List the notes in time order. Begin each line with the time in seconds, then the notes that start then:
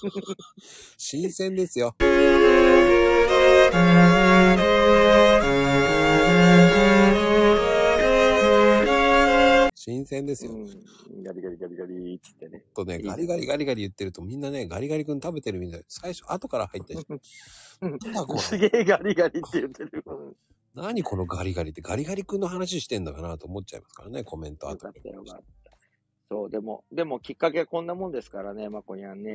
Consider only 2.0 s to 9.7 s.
2.00 C#4 F4 G#4 C#5
2.41 C4
2.87 A#3 A#4
3.26 F#4 C5 D#5
3.71 F3 G#4 C#5 F5
4.14 F#3
4.56 G#3 C5 D#5
5.40 C#3 C#5 F5
5.87 D#3
6.26 F3
6.74 G3
7.12 G#3 D#5
7.56 A#3
7.99 C4 C5
8.40 G#3
8.84 C#4 C#5 F5
9.26 C5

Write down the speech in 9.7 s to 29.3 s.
新鮮ですよ。うん。ガリガリガリガリ、つってね。とね、ガリガリガリガリ言ってるとみんなね、ガリガリ君食べてるみたい。最初、後から入った人。なんだこすげえガリガリって言ってる。何このガリガリって？ガリガリ君の話してんだかなと思っちゃいますからね、コメント後によかったよかった。そう、でも、でもきっかけはこんなもんですからね、まこにゃんね。